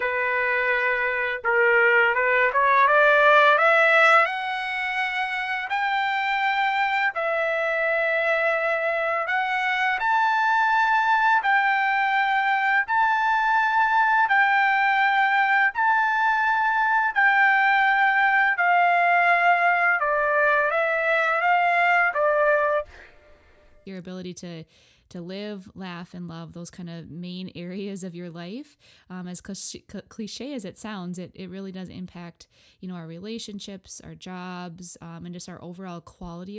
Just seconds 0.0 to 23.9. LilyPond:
\new Staff \with { instrumentName = "trumpet" } { \time 4/4 \tempo 4 = 84 b'2 ais'4 b'8 cis''8 | d''4 e''4 fis''2 | g''2 e''2~ | e''4 fis''4 a''2 |
g''2 a''2 | g''2 a''2 | g''2 f''2 | d''4 e''4 f''4 d''4 | }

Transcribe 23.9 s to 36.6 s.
your ability to to live, laugh, and love those kind of main areas of your life. Um, as cliche as it sounds, it, it really does impact, you know, our relationships, our jobs, um, and just our overall quality